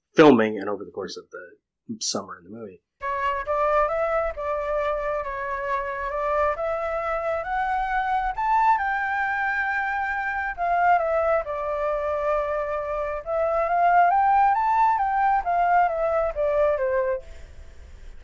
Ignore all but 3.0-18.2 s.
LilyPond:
\new Staff \with { instrumentName = "flute" } { \time 4/4 \tempo 4 = 135 cis''4 d''4 e''4 d''4~ | d''4 cis''2 d''4 | e''2 fis''2 | a''4 g''2.~ |
g''4 f''4 e''4 d''4~ | d''2. e''4 | f''4 g''4 a''4 g''4 | f''4 e''4 d''4 c''4 | }